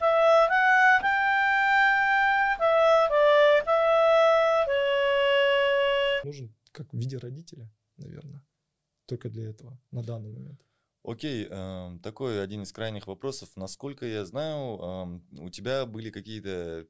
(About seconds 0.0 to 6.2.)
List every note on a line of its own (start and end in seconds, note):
0.00 0.49 E5
0.49 1.01 F#5
1.01 2.58 G5
2.58 3.09 E5
3.09 3.61 D5
3.65 4.66 E5
4.66 6.23 C#5